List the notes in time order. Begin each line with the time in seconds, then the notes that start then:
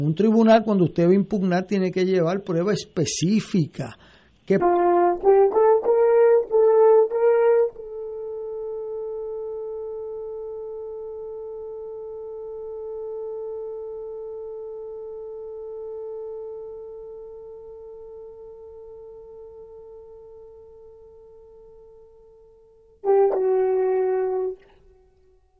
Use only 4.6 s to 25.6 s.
4.60 F4
5.23 G4
5.52 A4
5.84 A#4
6.49 A4
7.10 A#4
7.75 A4
23.03 G4
23.32 F#4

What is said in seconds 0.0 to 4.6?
un tribunal cuando usted va a impugnar tiene que llevar prueba específica. ¿Qué